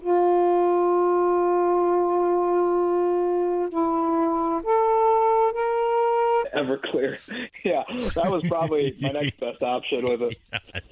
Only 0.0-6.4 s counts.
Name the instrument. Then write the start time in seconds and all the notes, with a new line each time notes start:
saxophone
0.00 F4
3.69 E4
4.63 A4
5.52 A#4